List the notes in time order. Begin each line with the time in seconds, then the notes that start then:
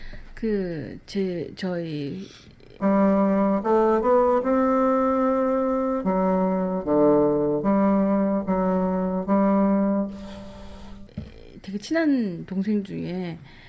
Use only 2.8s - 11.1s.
2.80 G3
3.63 A3
4.01 B3
4.42 C4
6.04 F#3
6.84 D3
7.62 G3
8.46 F#3
9.26 G3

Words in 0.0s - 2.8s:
그 제 저희